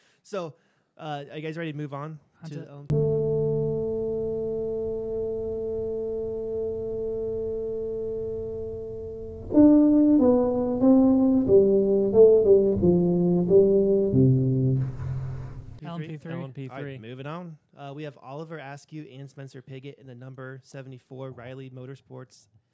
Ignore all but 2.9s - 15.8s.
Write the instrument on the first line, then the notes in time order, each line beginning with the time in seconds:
tuba
2.90 A3
9.53 D4
10.19 B3
10.80 C4
11.47 G3
12.12 A3
12.44 G3
12.81 F3
13.48 G3
14.12 C3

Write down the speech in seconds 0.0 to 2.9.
so, uh, are you guys ready to move on On to to LMP3?